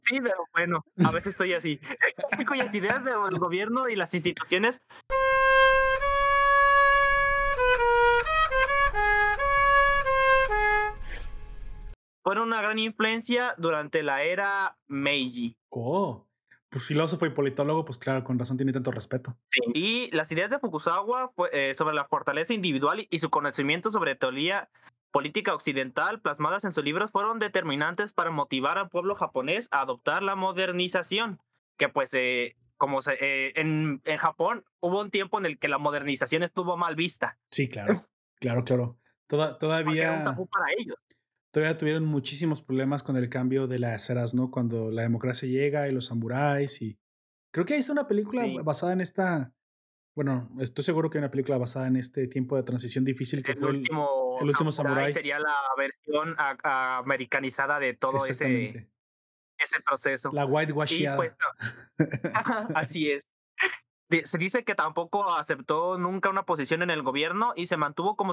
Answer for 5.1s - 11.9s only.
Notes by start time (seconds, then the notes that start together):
5.10 C5
5.99 C#5
7.57 B4
7.78 A#4
8.25 D#5
8.50 C5
8.67 C#5
8.93 G#4
9.37 C#5
10.04 C5
10.48 G#4